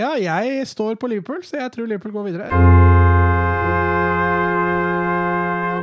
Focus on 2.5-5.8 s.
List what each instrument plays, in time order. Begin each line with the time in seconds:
2.50 tuba F2, trombone F4, horn G#4, trumpet C5
3.61 tuba F3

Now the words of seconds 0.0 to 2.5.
Ja, jeg står på Liverpool, så jeg tror Liverpool går videre.